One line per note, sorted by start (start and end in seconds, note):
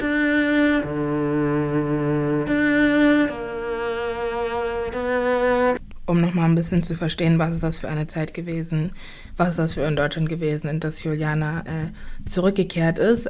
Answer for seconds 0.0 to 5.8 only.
0.00 0.82 D4
0.83 2.46 D3
2.46 3.28 D4
3.28 4.92 A#3
4.92 5.75 B3